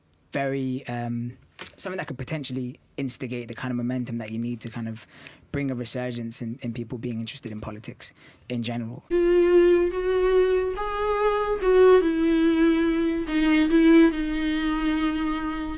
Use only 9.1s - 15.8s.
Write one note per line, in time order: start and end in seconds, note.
9.10 9.91 F4
9.91 10.74 F#4
10.76 11.59 G#4
11.62 12.01 F#4
12.01 13.26 E4
13.27 13.69 D#4
13.69 14.11 E4
14.11 15.78 D#4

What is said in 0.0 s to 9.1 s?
very um, something that could potentially instigate the kind of momentum that you need to kind of bring a resurgence in, in people being interested in politics in general.